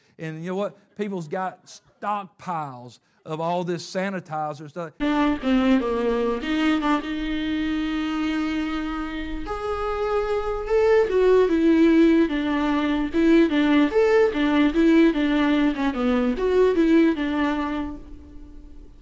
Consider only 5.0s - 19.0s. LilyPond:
\new Staff \with { instrumentName = "viola" } { \time 4/4 \tempo 4 = 148 d'4 c'4 ais4. dis'8~ | dis'8 d'8 dis'2.~ | dis'2. gis'4~ | gis'2 a'4 fis'4 |
e'2 d'2 | e'4 d'4 a'4 d'4 | e'4 d'4. cis'8 b4 | fis'4 e'4 d'2 | }